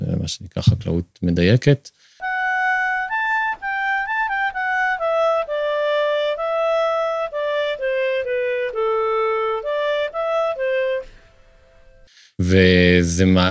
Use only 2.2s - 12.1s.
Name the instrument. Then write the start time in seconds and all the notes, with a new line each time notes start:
clarinet
2.20 F#5
3.09 A5
3.61 G5
4.06 A5
4.28 G5
4.53 F#5
4.98 E5
5.47 D5
6.36 E5
7.31 D5
7.78 C5
8.24 B4
8.73 A4
9.63 D5
10.12 E5
10.55 C5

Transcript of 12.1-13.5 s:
וזה